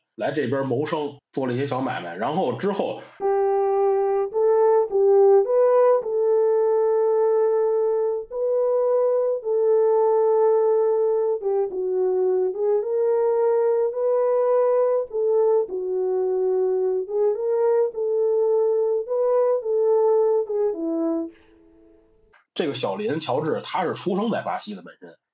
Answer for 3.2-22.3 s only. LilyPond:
\new Staff \with { instrumentName = "horn" } { \time 4/4 \tempo 4 = 106 g'2 a'4 g'4 | b'4 a'2.~ | a'4 b'2 a'4~ | a'2~ a'8 g'8 fis'4~ |
fis'8 gis'8 ais'2 b'4~ | b'4 a'4 fis'2~ | fis'8 gis'8 ais'4 a'2 | b'4 a'4. gis'8 e'4 | }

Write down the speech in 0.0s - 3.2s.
来这边谋生，做了一些小买卖。然后之后，